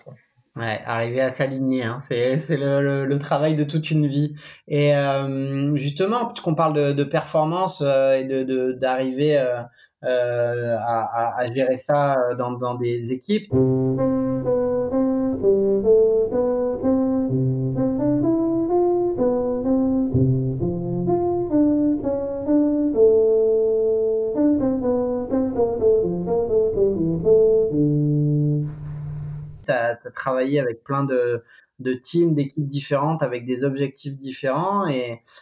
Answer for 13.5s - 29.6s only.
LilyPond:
\new Staff \with { instrumentName = "tuba" } { \time 4/4 \tempo 4 = 127 c4 c'4 b4 c'4 | g4 a4 b4 c'4 | c4 c'8 d'8 e'4 f'4 | b4 c'4 c4 f4 |
f'4 d'4 cis'4 d'4 | a2. d'8 c'8 | b4 c'8 ais8 a8 f8 ais8 a8 | g8 e8 a4 d2 | }